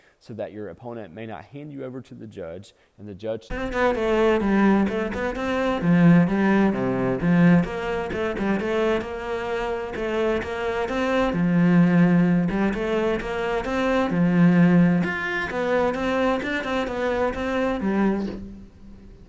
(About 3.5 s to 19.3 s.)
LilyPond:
\new Staff \with { instrumentName = "cello" } { \time 4/4 \tempo 4 = 130 c'8 b8 a4 g4 a8 b8 | c'4 f4 g4 c4 | f4 ais4 a8 g8 a4 | ais2 a4 ais4 |
c'4 f2~ f8 g8 | a4 ais4 c'4 f4~ | f4 f'4 b4 c'4 | d'8 c'8 b4 c'4 g4 | }